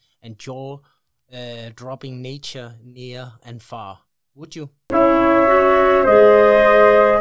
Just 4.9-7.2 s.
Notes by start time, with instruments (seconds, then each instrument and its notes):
4.90 tuba C#4, clarinet E4, flute C#5, trumpet E5
5.46 clarinet F#4
6.03 tuba G#3, clarinet G#4, flute C5, trumpet D#5